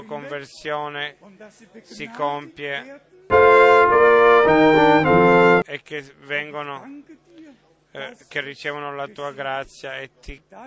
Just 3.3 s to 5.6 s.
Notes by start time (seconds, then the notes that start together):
3.30 A3 F4 C5 F5
3.90 A#3 A#4 D5
4.44 D#3 D#4 G5
4.76 D4
5.02 C4 A4 F5
5.09 F3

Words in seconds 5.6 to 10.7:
e che vengono, eh, che ricevono la tua grazia. E ti